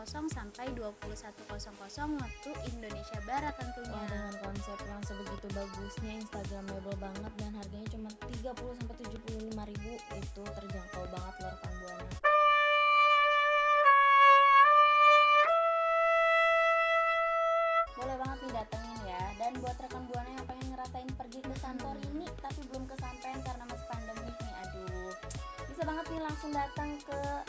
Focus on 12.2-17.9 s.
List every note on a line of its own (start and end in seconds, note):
12.23 13.84 D5
13.84 14.64 C#5
14.64 15.45 D5
15.45 17.86 E5